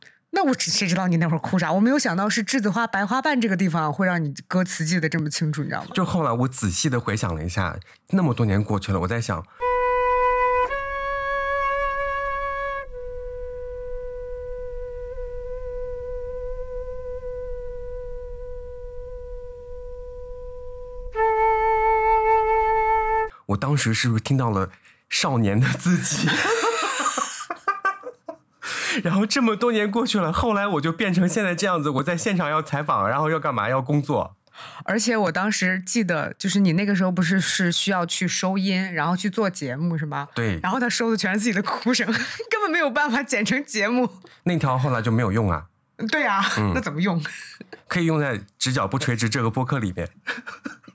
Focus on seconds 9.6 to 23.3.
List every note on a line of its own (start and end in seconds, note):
9.60 10.67 B4
10.69 12.83 C#5
12.83 21.14 B4
21.14 23.29 A4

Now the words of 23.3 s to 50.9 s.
我当时是不是听到了少年的自己？然后这么多年过去了，后来我就变成现在这样子，我在现场要采访，然后要干嘛？要工作。而且我当时记得，就是你那个时候不是是需要去收音，然后去做节目是吗？对。然后他收的全是自己的哭声，根本没有办法剪成节目。那条后来就没有用啊。对啊，那怎么用？可以用在《直角不垂直》这个播客里面。